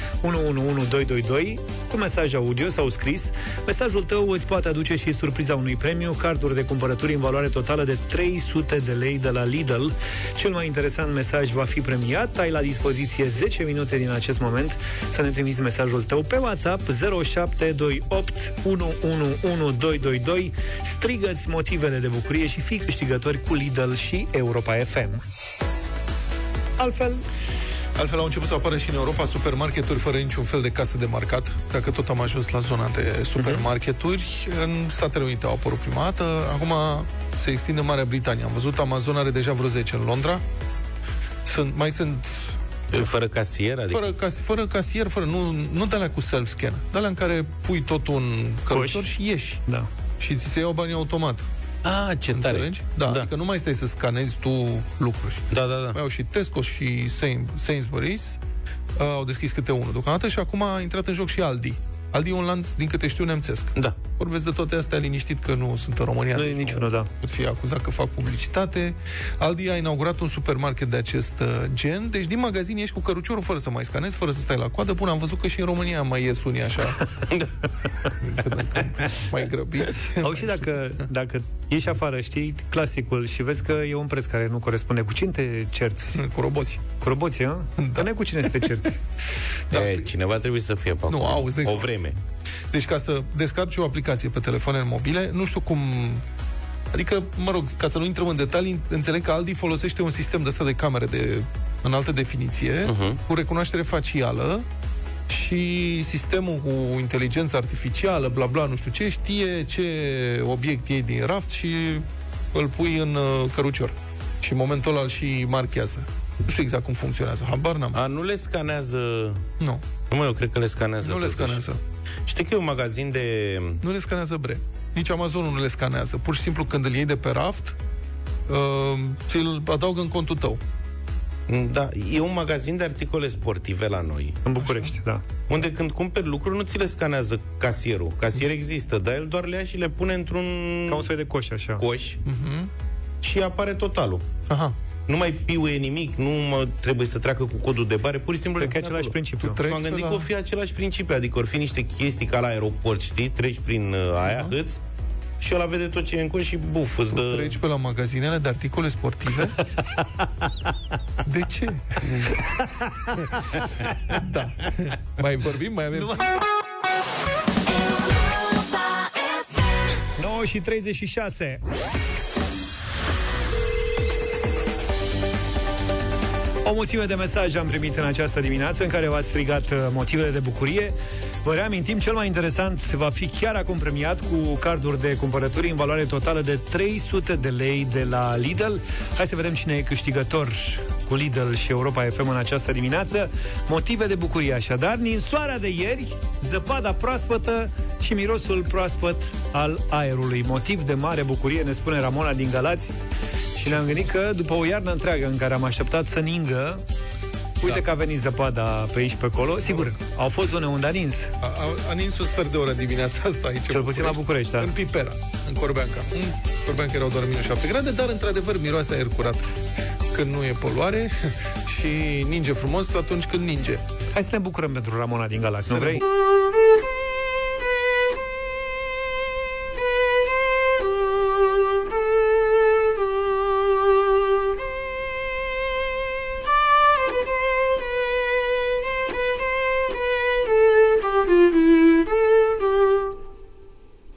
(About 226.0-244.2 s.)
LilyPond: \new Staff \with { instrumentName = "viola" } { \time 4/4 \tempo 4 = 112 g'4 a'8 c''4. b'4 | c''2. b'4 | c''4 g'2 a'4~ | a'4 g'2. |
c''2.~ c''8 d''8~ | d''8 c''16 b'16 c''4 b'2 | c''8 b'8 c''4 b'4 a'4 | g'8 f'8 e'4 a'4 g'4 | }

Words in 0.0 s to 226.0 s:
111222 cu mesaj audio sau scris, mesajul tău îți poate aduce și surpriza unui premiu, carduri de cumpărături în valoare totală de 300 de lei de la Lidl. Cel mai interesant mesaj va fi premiat. Ai la dispoziție 10 minute din acest moment să ne trimiți mesajul tău pe WhatsApp 0728 111222. Strigă-ți motivele de bucurie și fii câștigători cu Lidl și Europa FM. Altfel, Altfel au început să apară și în Europa supermarketuri fără niciun fel de casă de marcat. Dacă tot am ajuns la zona de supermarketuri, în Statele Unite au apărut prima dată, acum se extinde în Marea Britanie. Am văzut Amazon are deja vreo 10 în Londra. Sunt, mai sunt Fără casier? Adică... fără, cas, fără casier, fără, nu, nu de alea cu self-scan, de alea în care pui totul în cărucior și ieși. Da. Și ți se iau banii automat. Ah, ce tare. Înțelegi? Da, da, adică nu mai stai să scanezi tu lucruri. Da, da, da. Mai au și Tesco și Sain- Sainsbury's uh, au deschis câte unul deocamdată și acum a intrat în joc și Aldi. Aldi e un lanț, din câte știu, nemțesc. Da. Vorbesc de toate astea liniștit că nu sunt în România. Nu e deci niciunul, da. Pot fi acuzat că fac publicitate. Aldi a inaugurat un supermarket de acest uh, gen, deci din magazin ieși cu căruciorul fără să mai scanezi, fără să stai la coadă. Bun, am văzut că și în România mai ies unii așa. Când în când mai grăbiți. Au și dacă, dacă ieși afară, știi, clasicul și vezi că e un preț care nu corespunde. Cu cine te cerți? Cu roboții. Cu roboții, a? Da. Că cu cine să te cerți. Da. E, cineva trebuie să fie pe acolo. Nu, auzi, dai o seama. Vreme. Deci ca să descarci o aplicație pe telefoane mobile, nu știu cum... Adică, mă rog, ca să nu intrăm în detalii, înțeleg că Aldi folosește un sistem de ăsta de camere de înaltă definiție, Mhm. cu recunoaștere facială și sistemul cu inteligență artificială, bla bla, nu știu ce, știe ce obiect iei din raft și îl pui în uh, cărucior. Și în momentul ăla îl și marchează. Nu știu exact cum funcționează, habar n-am. A, nu le scanează... Nu. Nu, mă, eu cred că le scanează. Nu le totuși. scanează. Știi că e un magazin de... Nu le scanează bre. Nici Amazonul nu le scanează. Pur și simplu când îl iei de pe raft, uh, ți-l adaugă în contul tău. Da, e un magazin de articole sportive la noi. În București, da. Unde când cumperi lucruri, nu ți le scanează casierul. Casier există, dar el doar le ia și le pune într-un... Ca un soi de coș, așa. Coș. Mhm. Și apare totalul. Aha. Nu mai piuie nimic, nu mă trebuie să treacă cu codul de bare, pur și simplu Cred că e le pune același acolo. principiu. Și m-am treci gândit pe că la- o fi același principiu, adică or fi niște chestii ca la aeroport, știi? Treci prin uh, aia, hâți, și ăla vede tot ce e în coș și buf, îți Tu dă... treci pe la magazinele de articole sportive? de ce? da. Mai vorbim? Mai avem... 9 și 36. O mulțime de mesaje am primit în această dimineață în care v-ați strigat uh, motivele de bucurie. Vă reamintim, cel mai interesant va fi chiar acum premiat cu carduri de cumpărături în valoare totală de 300 de lei de la Lidl. Hai să vedem cine e câștigător cu Lidl și Europa FM în această dimineață. Motive de bucurie așadar, ninsoarea de ieri, zăpada proaspătă și mirosul proaspăt al aerului. Motiv de mare bucurie, ne spune Ramona din Galați. Și ne-am gândit că după o iarnă întreagă în care am așteptat să ningă, uite da. că a venit zăpada pe aici pe acolo. Sigur, au fost zone unde a nins. A, a, a nins un sfert de oră dimineața asta aici. Cel puțin la București, da. În Pipera, în Corbeanca. În Corbeanca erau doar minus 7 grade, dar într-adevăr miroase aer curat când nu e poluare și ninge frumos atunci când ninge. Hai să ne bucurăm pentru Ramona din Galați, nu Să ne vrei?